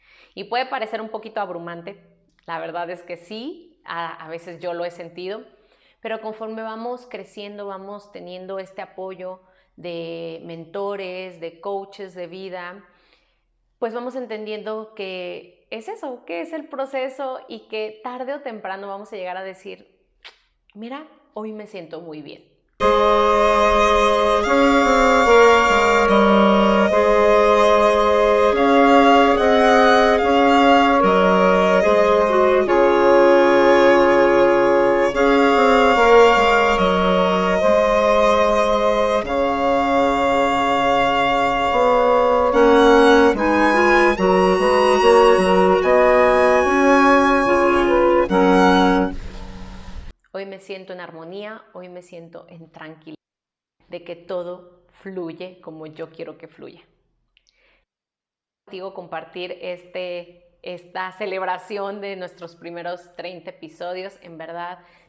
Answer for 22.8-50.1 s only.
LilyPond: <<
  \new Staff \with { instrumentName = "violin" } { \time 4/4 \tempo 4 = 73 dis''2 f''2 | dis''2. f''4 | fis''4 f''4 dis''2 | cis''2. f''4~ |
f''4 dis''2. | f''1 | fis''4 gis''4 ais''2 | gis''2. fis''4 | }
  \new Staff \with { instrumentName = "saxophone" } { \time 4/4 c''2 cis''2~ | cis''4 c''2 cis''4 | dis''4 cis''2 c''4 | gis'2. cis''4~ |
cis''2 c''2 | cis''1~ | cis''4 b'4 ais'8 b'8 cis''8 ais'8 | dis''4 cis''4. b'8 ais'4 | }
  \new Staff \with { instrumentName = "clarinet" } { \time 4/4 gis'2. ais'4~ | ais'4 gis'2.~ | gis'2 ais'4 gis'8 fis'8 | f'2. gis'4 |
ais'2 gis'2~ | gis'1 | cis'4 dis'8 f'8 fis'2~ | fis'2 f'4 cis'4 | }
  \new Staff \with { instrumentName = "bassoon" } { \time 4/4 gis2 cis'8 c'8 ais8 gis8 | g4 gis2 cis'4 | c'4 cis'4 fis4 gis4 | cis2. cis'8 c'8 |
ais8 gis8 fis4 gis2 | cis2. b4 | ais4 gis4 fis8 gis8 ais8 fis8 | b4 cis'4 cis4 fis4 | }
>>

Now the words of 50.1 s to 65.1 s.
Hoy me siento en armonía, hoy me siento en tranquilidad de que todo fluye como yo quiero que fluya. Contigo compartir este, esta celebración de nuestros primeros 30 episodios, en verdad